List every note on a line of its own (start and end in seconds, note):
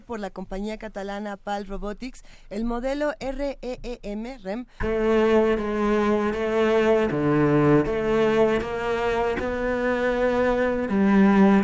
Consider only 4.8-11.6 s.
4.81 5.57 A3
5.57 6.33 G#3
6.33 7.09 A3
7.10 7.85 D3
7.85 8.60 A3
8.60 9.36 A#3
9.39 10.89 B3
10.89 11.63 G3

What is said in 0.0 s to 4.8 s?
por la compañía catalana PAL Robotics, el modelo REEM REM